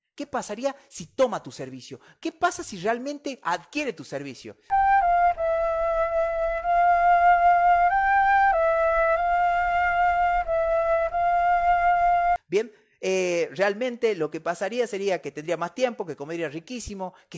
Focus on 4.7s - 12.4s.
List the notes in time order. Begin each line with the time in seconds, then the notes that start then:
4.70 G5
5.01 F5
5.36 E5
6.62 F5
7.89 G5
8.52 E5
9.16 F5
10.45 E5
11.11 F5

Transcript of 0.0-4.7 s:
¿Qué pasaría si toma tu servicio? ¿Qué pasa si realmente adquiere tu servicio?